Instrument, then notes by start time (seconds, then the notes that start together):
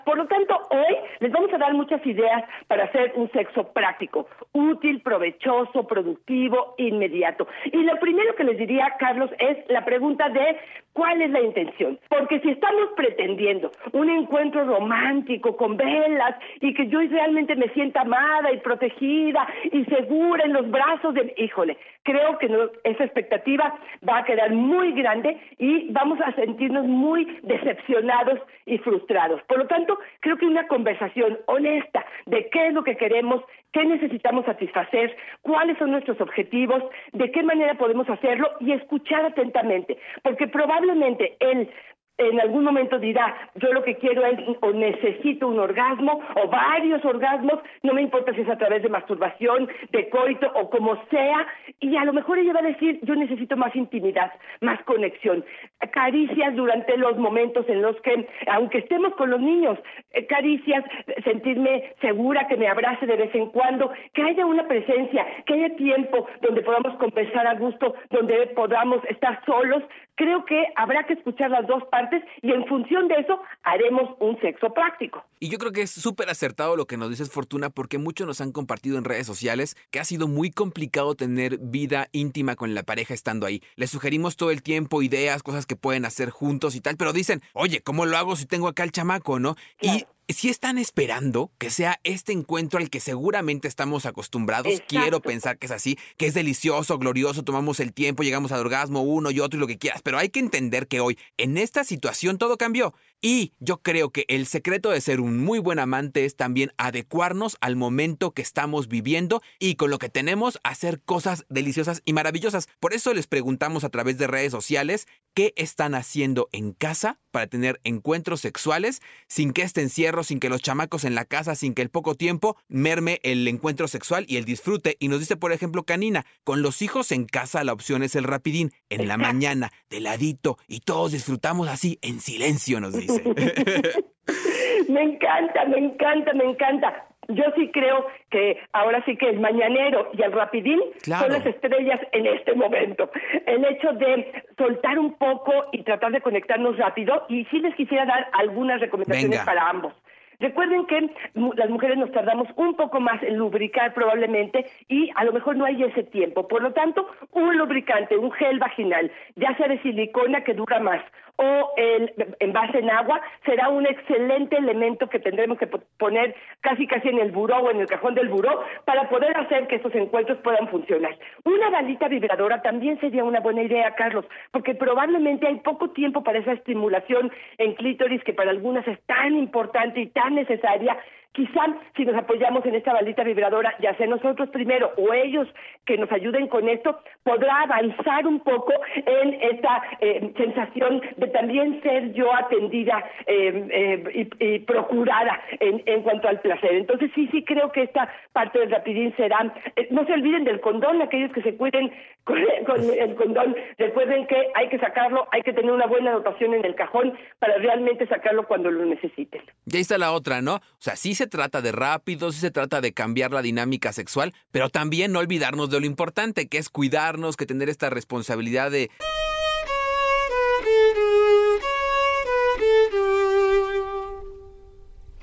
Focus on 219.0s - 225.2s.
violin
219.00 D#5
219.66 C#5
220.29 B4
220.64 A4
220.94 G#4
221.61 C#5
222.25 B4
222.59 A4
222.90 G4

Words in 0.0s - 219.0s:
Por lo tanto, hoy les vamos a dar muchas ideas para hacer un sexo práctico, útil, provechoso, productivo, inmediato. Y lo primero que les diría, Carlos, es la pregunta de cuál es la intención. Porque si estamos pretendiendo un encuentro romántico, con velas y que yo realmente me sienta amada y protegida y segura en los brazos de... Híjole, creo que esa expectativa va a quedar muy grande y vamos a sentirnos muy decepcionados y frustrados. Por lo tanto, creo que una conversación honesta de qué es lo que queremos, qué necesitamos satisfacer, cuáles son nuestros objetivos, de qué manera podemos hacerlo y escuchar atentamente, porque probablemente él en algún momento dirá, yo lo que quiero es o necesito un orgasmo o varios orgasmos, no me importa si es a través de masturbación, de coito o como sea, y a lo mejor ella va a decir, yo necesito más intimidad, más conexión, caricias durante los momentos en los que, aunque estemos con los niños, eh, caricias, sentirme segura, que me abrace de vez en cuando, que haya una presencia, que haya tiempo donde podamos conversar a gusto, donde podamos estar solos, creo que habrá que escuchar las dos partes y en función de eso haremos un sexo práctico. Y yo creo que es súper acertado lo que nos dices, Fortuna, porque muchos nos han compartido en redes sociales que ha sido muy complicado tener vida íntima con la pareja estando ahí. Les sugerimos todo el tiempo ideas, cosas que pueden hacer juntos y tal, pero dicen, oye, ¿cómo lo hago si tengo acá el chamaco, no? Y si están esperando que sea este encuentro al que seguramente estamos acostumbrados, quiero pensar que es así, que es delicioso, glorioso, tomamos el tiempo, llegamos al orgasmo uno y otro y lo que quieras, pero hay que entender que hoy, en esta situación, todo cambió. Y yo creo que el secreto de ser un muy buen amante es también adecuarnos al momento que estamos viviendo y con lo que tenemos hacer cosas deliciosas y maravillosas. Por eso les preguntamos a través de redes sociales qué están haciendo en casa para tener encuentros sexuales sin que este encierro, sin que los chamacos en la casa, sin que el poco tiempo merme el encuentro sexual y el disfrute. Y nos dice, por ejemplo, Canina, con los hijos en casa la opción es el rapidín, en la mañana, de ladito, y todos disfrutamos así, en silencio, nos dice. me encanta, me encanta, me encanta. Yo sí creo que ahora sí que el mañanero y el rapidín son las estrellas en este momento. El hecho de soltar un poco y tratar de conectarnos rápido, y sí les quisiera dar algunas recomendaciones para ambos. Recuerden que las mujeres nos tardamos un poco más en lubricar probablemente y a lo mejor no hay ese tiempo. Por lo tanto, un lubricante, un gel vaginal, ya sea de silicona que dura más o el envase en agua, será un excelente elemento que tendremos que poner casi casi en el buró o en el cajón del buró para poder hacer que estos encuentros puedan funcionar. Una balita vibradora también sería una buena idea, Carlos, porque probablemente hay poco tiempo para esa estimulación en clítoris que para algunas es tan importante y tan necesaria Quizá si nos apoyamos en esta balita vibradora, ya sea nosotros primero o ellos que nos ayuden con esto, podrá avanzar un poco en esta eh, sensación de también ser yo atendida eh, eh, y, procurada en, en, cuanto al placer. Entonces sí, sí creo que esta parte del rapidín será, no se olviden del condón, aquellos que se cuiden con, el condón. Recuerden que hay que sacarlo, hay que tener una buena dotación en el cajón para realmente sacarlo cuando lo necesiten. Y ahí está la otra, ¿no? O sea, sí se trata de rápido, sí se trata de cambiar la dinámica sexual, pero también no olvidarnos de lo importante, que es cuidarnos, que tener esta responsabilidad de,